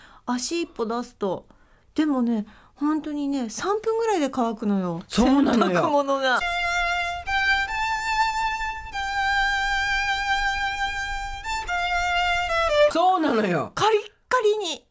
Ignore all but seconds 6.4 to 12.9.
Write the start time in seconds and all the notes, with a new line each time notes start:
6.40 F5
7.26 G5
7.67 A5
8.92 G5
11.43 A5
11.67 F5
12.48 E5
12.68 D5